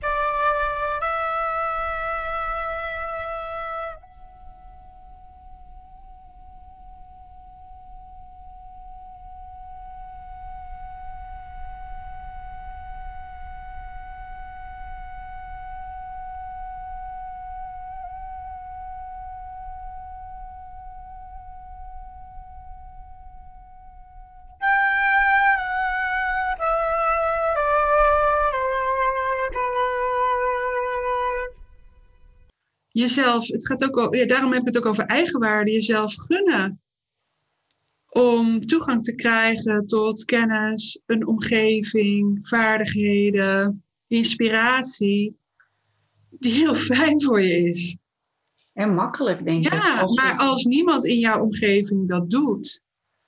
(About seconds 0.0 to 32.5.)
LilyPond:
\new Staff \with { instrumentName = "flute" } { \time 4/4 \tempo 4 = 61 d''4 e''2. | fis''1~ | fis''1~ | fis''1~ |
fis''1~ | fis''1~ | fis''4 g''4 fis''4 e''4 | d''4 c''4 b'2 | }